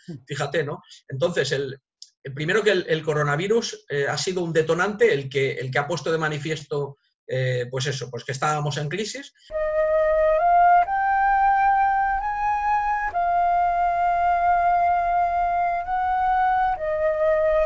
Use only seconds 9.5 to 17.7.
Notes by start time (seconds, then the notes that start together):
9.50 D#5
10.38 F5
10.85 G5
12.20 G#5
13.12 F5
15.84 F#5
16.76 D#5